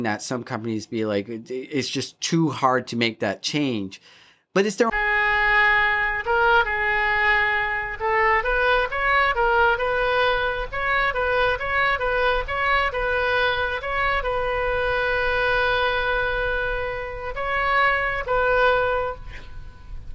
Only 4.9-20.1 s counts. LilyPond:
\new Staff \with { instrumentName = "oboe" } { \time 4/4 \tempo 4 = 135 gis'2. ais'4 | gis'2. a'4 | b'4 cis''4 ais'4 b'4~ | b'4 cis''4 b'4 cis''4 |
b'4 cis''4 b'2 | cis''4 b'2.~ | b'1 | cis''2 b'2 | }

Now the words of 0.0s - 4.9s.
that some companies be like, it's just too hard to make that change, but it's their